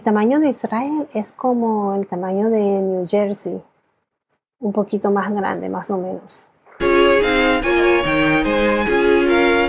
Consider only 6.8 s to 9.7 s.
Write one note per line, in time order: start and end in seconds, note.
6.80 7.19 C#4
6.80 7.19 F4
6.80 7.60 G#4
6.80 7.22 C#5
7.21 7.63 C4
7.21 7.62 D#4
7.21 7.62 F5
7.62 8.04 A#3
7.62 8.02 F4
7.62 7.73 C#5
7.62 8.03 G#5
7.76 8.43 C#5
7.76 7.81 D#5
8.02 8.44 D#3
8.02 8.85 D#4
8.02 8.44 G5
8.43 8.86 G#3
8.43 8.85 C5
8.43 9.27 G#5
8.85 9.68 C#4
8.85 9.68 F4
8.85 9.27 G#4
9.27 9.68 A#4
9.27 9.68 F5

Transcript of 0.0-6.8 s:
tamaño de Israel es como el tamaño de New Jersey, un poquito más grande, más o menos.